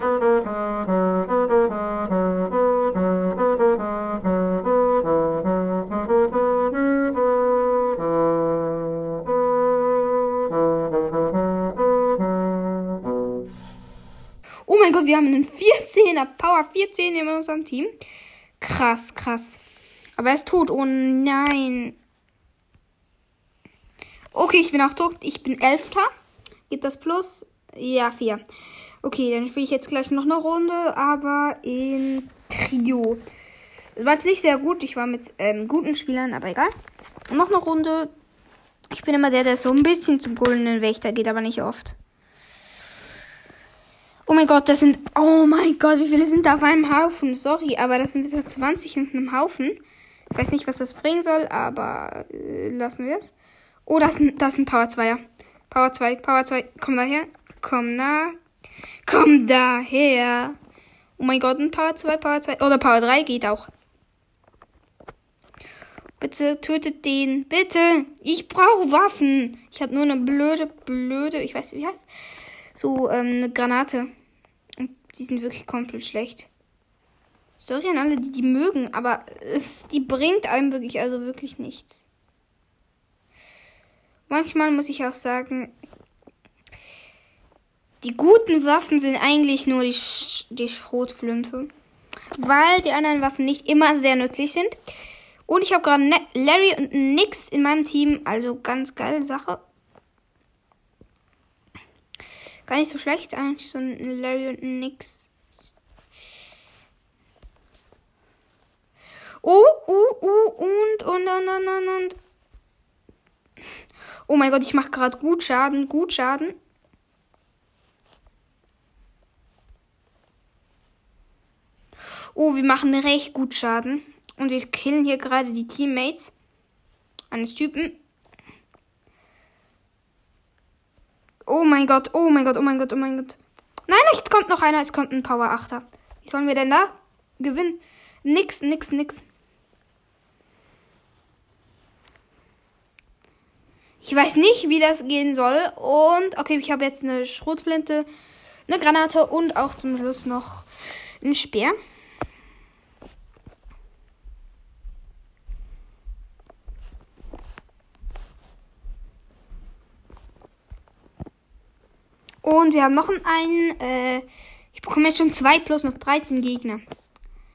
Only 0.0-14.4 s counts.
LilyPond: \new Staff \with { instrumentName = "bassoon" } { \time 4/4 \tempo 4 = 143 b8 ais8 gis4 fis4 b8 ais8 | gis4 fis4 b4 fis4 | b8 ais8 gis4 fis4 b4 | e4 fis4 gis8 ais8 b4 |
cis'4 b2 e4~ | e2 b2~ | b4 e4 dis8 e8 fis4 | b4 fis2 b,4 | }